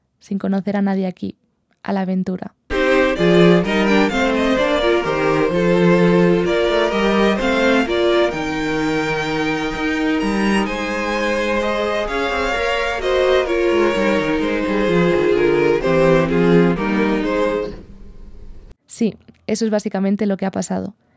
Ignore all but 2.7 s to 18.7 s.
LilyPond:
<<
  \new Staff \with { instrumentName = "violin" } { \time 4/4 \tempo 4 = 128 c''4 d''4 dis''8 g''8 f''8 dis''8 | d''4 c''2. | d''4 dis''4 f''4 d''4 | g''1 |
ais''4 gis''2 dis''4 | f''2 dis''4 cis''4~ | cis''4 c''2 ais'4 | c''4 gis'4 ais'4 c''4 | }
  \new Staff \with { instrumentName = "violin" } { \time 4/4 g'4 gis'4 ais'4 c''4~ | c''8 ais'4. a'2 | ais'2 c''4 ais'4~ | ais'1~ |
ais'4 c''2. | cis''2 c''4 ais'4~ | ais'4. gis'2~ gis'8 | g'4 f'4 dis'2 | }
  \new Staff \with { instrumentName = "viola" } { \time 4/4 dis'4 f'4 dis'8 d'8 c'4 | d'8 f'8 g'4 f'2~ | f'4 g'4 c'4 f'4 | dis'1~ |
dis'2. gis'4~ | gis'4 ais'4 fis'4 f'4 | dis'2 f'2 | c'2 ais4 gis4 | }
  \new Staff \with { instrumentName = "cello" } { \time 4/4 c'4 f4 g4 a4 | ais4 dis4 f2 | ais8 a8 g4 a4 ais4 | dis2. dis'4 |
g4 gis2. | cis'8 c'8 ais2~ ais8 gis8 | g8 dis8 gis8 g8 f8 dis8 d4 | e4 f4 g4 gis4 | }
>>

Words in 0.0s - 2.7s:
sin conocer a nadie aquí, a la aventura.